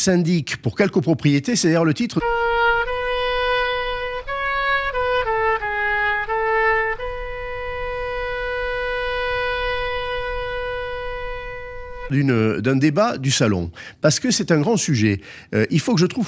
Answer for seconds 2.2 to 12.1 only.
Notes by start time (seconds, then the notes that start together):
2.20 A#4
2.85 B4
4.27 C#5
4.92 B4
5.25 A4
5.60 G#4
6.27 A4
6.99 B4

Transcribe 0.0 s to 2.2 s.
syndic pour quelle copropriété C'est d'ailleurs le titre